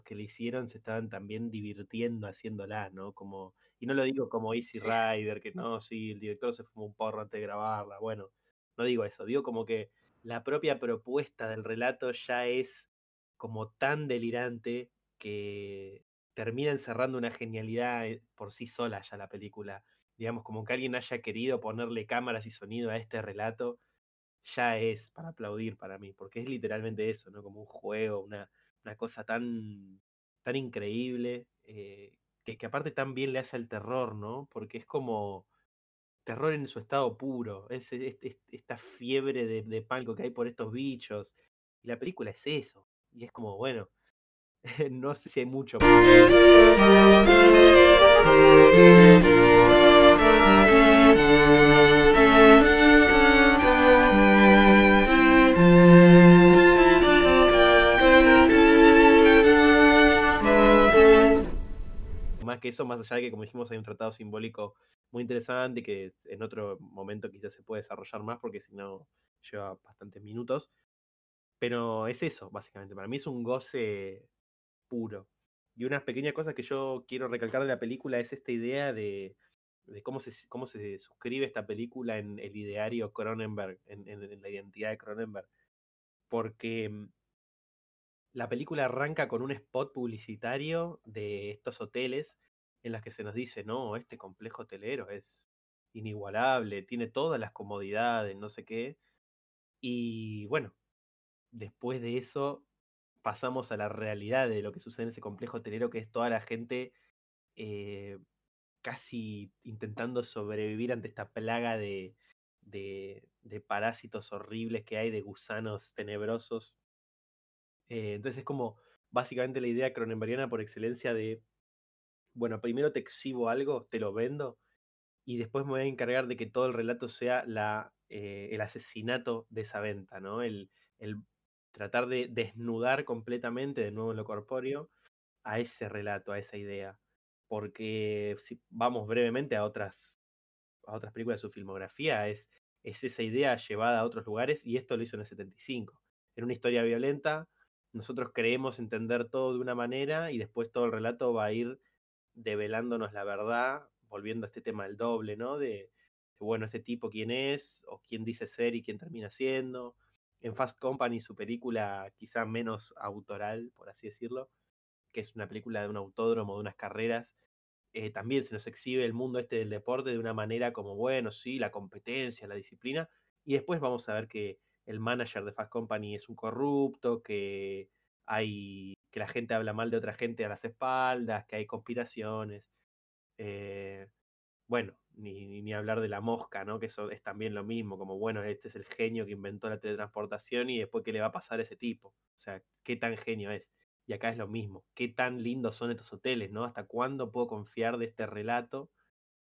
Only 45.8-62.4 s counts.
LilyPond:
<<
  \new Staff \with { instrumentName = "violin" } { \time 4/4 \tempo 4 = 123 ais'8 c''8 d''4 dis''4 f''8 dis''8 | d''4 c''2 ais'4 | d''4 e''2 fis''4~ | fis''4 e''4 fis''2 |
g''1 | a''1 | g''2 a''4. g''8 | fis''2 e''2 | }
  \new Staff \with { instrumentName = "violin" } { \time 4/4 f'4 ais'2 c''4~ | c''8 ais'4. a'4 f'4~ | f'4 ais'4 a'2~ | a'1 |
b'2. c''4~ | c''2. d''4~ | d''4 c''8 ais'8 a'2~ | a'2 b'4 a'4 | }
  \new Staff \with { instrumentName = "viola" } { \time 4/4 d'8 dis'8 f'4 g'4 f'4~ | f'8 g'16 gis'16 g'4 f'8 dis'8 d'4~ | d'2 cis'4 d'4~ | d'4 cis'4 d'2~ |
d'2. e'4 | f'1~ | f'4 e'2. | d'2. cis'4 | }
  \new Staff \with { instrumentName = "cello" } { \time 4/4 ais,4 ais8 a8 g4 a4 | ais4 dis4 f4 ais,4 | ais4 a8 g8 a4 d4~ | d4 a4 d'4 cis'4 |
b4 g2 c'4 | f2 f'8 e'8 d'8 c'8 | ais4 c'4 cis'2 | d'2 gis4 a4 | }
>>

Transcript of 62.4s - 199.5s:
más que eso, más allá de que, como dijimos, hay un tratado simbólico muy interesante que en otro momento quizás se puede desarrollar más porque si no lleva bastantes minutos. Pero es eso, básicamente. Para mí es un goce puro. Y una pequeña cosa que yo quiero recalcar de la película es esta idea de, cómo, se, cómo se suscribe esta película en el ideario Cronenberg, en, en, en la identidad de Cronenberg. Porque la película arranca con un spot publicitario de estos hoteles en las que se nos dice, no, este complejo hotelero es inigualable, tiene todas las comodidades, no sé qué. Y bueno, después de eso pasamos a la realidad de lo que sucede en ese complejo hotelero, que es toda la gente eh, casi intentando sobrevivir ante esta plaga de, de, parásitos horribles que hay, de gusanos tenebrosos. Eh, entonces es como básicamente la idea cronenbergiana por excelencia de, bueno, primero te exhibo algo, te lo vendo, y después me voy a encargar de que todo el relato sea la, eh, el asesinato de esa venta, ¿no? El, el tratar de desnudar completamente de nuevo lo corpóreo a ese relato, a esa idea. Porque si vamos brevemente a otras, a otras películas de su filmografía, es, es esa idea llevada a otros lugares y esto lo hizo en el 75. En una historia violenta, nosotros creemos entender todo de una manera y después todo el relato va a ir develándonos la verdad, volviendo a este tema del doble, ¿no? De, de bueno, este tipo quién es, o quién dice ser y quién termina siendo, en Fast Company, su película quizá menos autoral, por así decirlo, que es una película de un autódromo, de unas carreras, eh, también se nos exhibe el mundo este del deporte de una manera como, bueno, sí, la competencia, la disciplina, y después vamos a ver que el manager de Fast Company es un corrupto, que hay que la gente habla mal de otra gente a las espaldas, que hay conspiraciones. Eh, bueno, ni, ni, hablar de la mosca, ¿no? Que eso es también lo mismo, como bueno, este es el genio que inventó la teletransportación y después qué le va a pasar a ese tipo. O sea, qué tan genio es. Y acá es lo mismo, qué tan lindos son estos hoteles, ¿no? ¿Hasta cuándo puedo confiar de este relato,